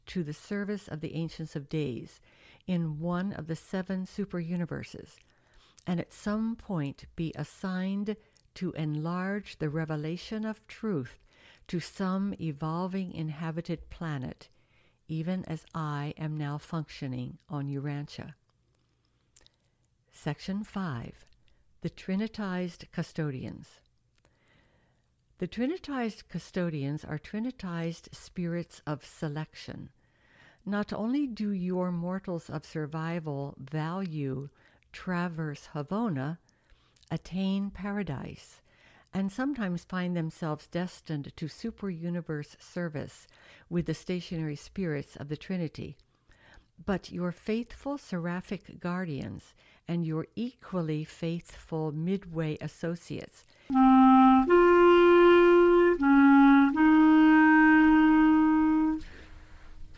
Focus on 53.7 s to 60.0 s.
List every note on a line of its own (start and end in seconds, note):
53.70 54.45 C4
54.46 55.96 F4
55.97 56.72 C#4
56.72 58.97 D#4